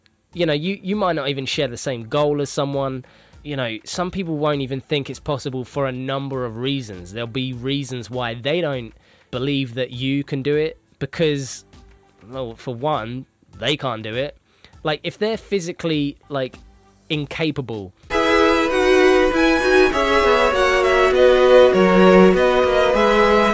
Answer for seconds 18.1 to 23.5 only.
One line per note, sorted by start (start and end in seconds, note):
18.10 18.69 E4
18.10 18.68 G#4
18.10 19.90 B4
18.10 18.69 E5
18.69 19.30 D#4
18.69 19.31 F#4
18.69 19.30 F#5
19.31 19.61 E4
19.31 19.60 E4
19.31 19.92 G#5
19.60 19.91 D#4
19.60 19.91 F#4
19.91 20.23 C#4
19.91 20.52 G#4
19.91 21.13 C#5
19.91 20.53 E5
20.23 20.51 B3
20.51 21.10 A#3
20.51 22.93 F#4
20.51 20.83 F#5
20.83 21.13 E5
21.10 21.71 B3
21.10 21.73 B4
21.10 21.72 D#5
21.72 22.33 F#3
21.72 22.33 A#4
21.72 22.33 C#5
22.33 22.63 B3
22.33 23.53 B4
22.33 22.95 D#5
22.63 22.93 A#3
22.93 23.53 G#3
22.93 23.53 G#4
22.93 23.53 E5